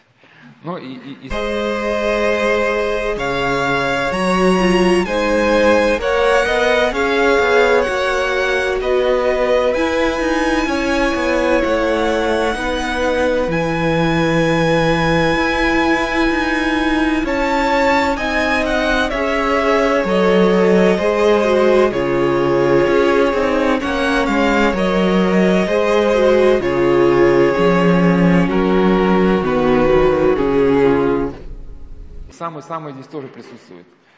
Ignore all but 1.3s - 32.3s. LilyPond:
<<
  \new Staff \with { instrumentName = "violin" } { \time 4/4 \tempo 4 = 64 dis''2 f''4 ais''4 | gis''4 fis''4 f''4 fis''4 | dis''4 gis''2 fis''4~ | fis''4 gis''2.~ |
gis''4 a''4 gis''8 fis''8 e''4 | dis''2 cis''2 | fis''8 f''8 dis''2 cis''4~ | cis''4 ais'4 b'4 gis'4 | }
  \new Staff \with { instrumentName = "violin" } { \time 4/4 c''2 cis''2 | c''4 cis''8 dis''8 cis''2 | b'2 cis''2 | b'1~ |
b'4 cis''4 dis''4 cis''4~ | cis''4 c''4 gis'2 | cis''2 c''4 gis'4~ | gis'4 fis'2~ fis'8 f'8 | }
  \new Staff \with { instrumentName = "viola" } { \time 4/4 gis'2. fis'8 f'8 | dis'4 ais'4 gis'4 fis'4~ | fis'4 e'2. | dis'4 e'2.~ |
e'2 dis'4 gis'4 | a'4 gis'8 fis'8 f'4. dis'8 | cis'4 ais'4 gis'8 fis'8 f'4 | cis'2 b8 fis8 cis'4 | }
  \new Staff \with { instrumentName = "cello" } { \time 4/4 gis2 cis4 fis4 | gis4 ais8 b8 cis'8 b8 ais4 | b4 e'8 dis'8 cis'8 b8 a4 | b4 e2 e'4 |
dis'4 cis'4 c'4 cis'4 | fis4 gis4 cis4 cis'8 c'8 | ais8 gis8 fis4 gis4 cis4 | f4 fis4 dis4 cis4 | }
>>